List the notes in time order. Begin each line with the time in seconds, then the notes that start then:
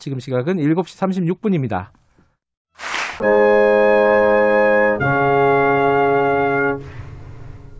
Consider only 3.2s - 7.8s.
3.20 G#3 D#4 C5 G#5
4.99 C#3 C#4 G#4 F5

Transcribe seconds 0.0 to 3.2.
지금 시각은 7시 36분입니다.